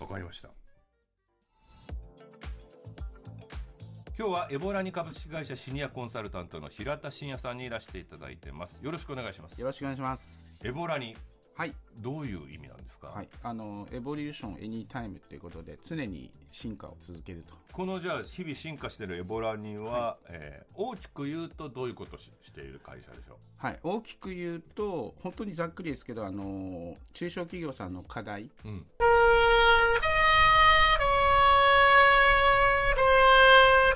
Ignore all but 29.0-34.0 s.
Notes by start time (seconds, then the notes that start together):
29.00 A#4
30.01 D#5
30.99 C#5
32.96 C5